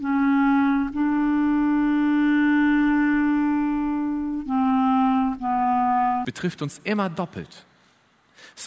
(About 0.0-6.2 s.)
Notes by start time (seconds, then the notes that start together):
0.00 C#4
0.92 D4
4.45 C4
5.39 B3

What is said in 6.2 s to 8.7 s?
betrifft uns immer doppelt. Es